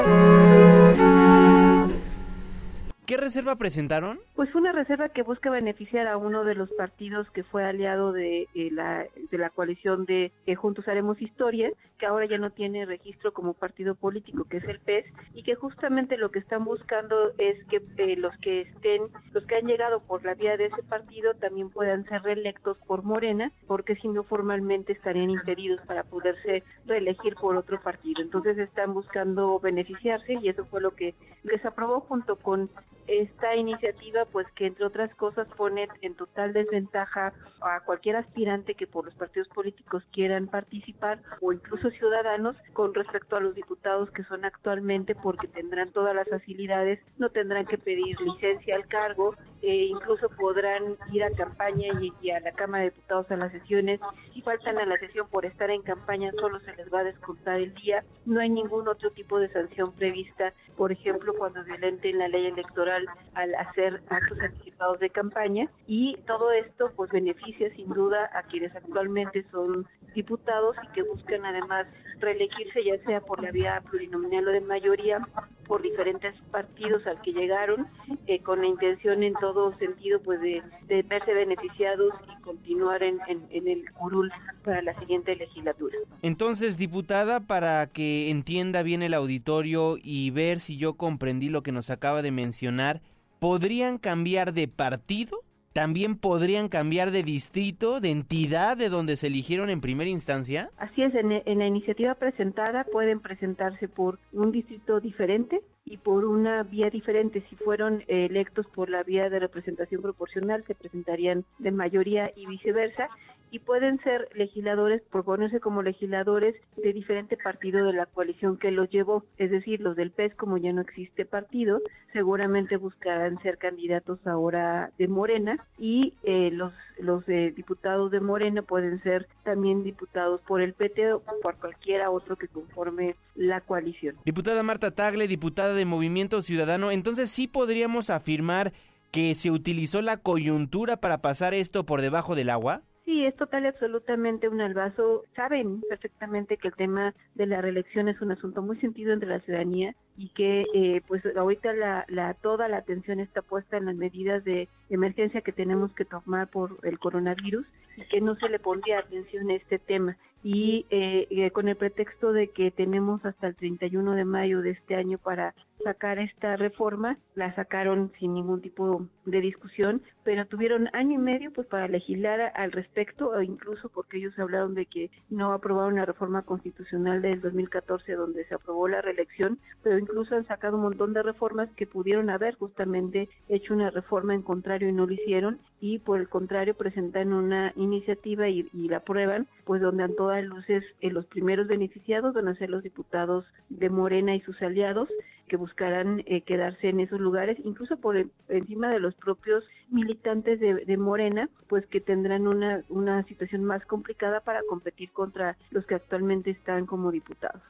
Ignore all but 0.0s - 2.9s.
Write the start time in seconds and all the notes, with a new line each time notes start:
0.00 F3 G#3 G#4 C#5
0.48 B4
0.94 F#3 C#4 F#4 A4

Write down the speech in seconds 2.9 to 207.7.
¿Qué reserva presentaron? Pues una reserva que busca beneficiar a uno de los partidos que fue aliado de, eh, la, de la coalición de eh, Juntos Haremos Historia, que ahora ya no tiene registro como partido político, que es el PES, y que justamente lo que están buscando es que eh, los que estén, los que han llegado por la vía de ese partido también puedan ser reelectos por Morena, porque si no formalmente estarían impedidos para poderse reelegir por otro partido. Entonces están buscando beneficiarse y eso fue lo que les aprobó junto con esta iniciativa, pues que entre otras cosas pone en total desventaja a cualquier aspirante que por los partidos políticos quieran participar o incluso ciudadanos con respecto a los diputados que son actualmente porque tendrán todas las facilidades, no tendrán que pedir licencia al cargo, e incluso podrán ir a campaña y, y a la Cámara de Diputados a las sesiones. Si faltan a la sesión por estar en campaña, solo se les va a descontar el día. No hay ningún otro tipo de sanción prevista, por ejemplo, cuando violenten la ley electoral al hacer actos anticipados de campaña. Y todo esto, pues, beneficia sin duda a quienes actualmente son diputados y que buscan además reelegirse, ya sea por la vía plurinominal o de mayoría, por diferentes partidos al que llegaron, eh, con la intención en todo sentido pues de, verse beneficiados y continuar en, en, en el curul para la siguiente legislatura. Entonces, diputada, para que entienda bien el auditorio y ver si yo comprendí lo que nos acaba de mencionar, ¿podrían cambiar de partido? ¿También podrían cambiar de distrito, de entidad de donde se eligieron en primera instancia? Así es, en, en la iniciativa presentada pueden presentarse por un distrito diferente y por una vía diferente. Si fueron eh, electos por la vía de representación proporcional, se presentarían de mayoría y viceversa. Y pueden ser legisladores, proponerse como legisladores de diferente partido de la coalición que los llevó. Es decir, los del PES, como ya no existe partido, seguramente buscarán ser candidatos ahora de Morena. Y eh, los, los eh, diputados de Morena pueden ser también diputados por el PT o por cualquiera otro que conforme la coalición. Diputada Marta Tagle, diputada de Movimiento Ciudadano, entonces sí podríamos afirmar que se utilizó la coyuntura para pasar esto por debajo del agua? Sí, es total y absolutamente un albazo. Saben perfectamente que el tema de la reelección es un asunto muy sentido entre la ciudadanía y que eh, pues ahorita la, la, toda la atención está puesta en las medidas de emergencia que tenemos que tomar por el coronavirus y que no se le pondría atención a este tema. Y eh, eh, con el pretexto de que tenemos hasta el 31 de mayo de este año para sacar esta reforma, la sacaron sin ningún tipo de discusión, pero tuvieron año y medio pues para legislar al respecto, o incluso porque ellos hablaron de que no aprobaron la reforma constitucional del 2014 donde se aprobó la reelección, pero incluso han sacado un montón de reformas que pudieron haber justamente hecho una reforma en contrario y no lo hicieron y por el contrario presentan una iniciativa y, la aprueban, pues donde a todas luces eh, los primeros beneficiados van a ser los diputados de Morena y sus aliados que buscarán eh, quedarse en esos lugares, incluso por encima de los propios militantes de, de, Morena, pues que tendrán una, una situación más complicada para competir contra los que actualmente están como diputados.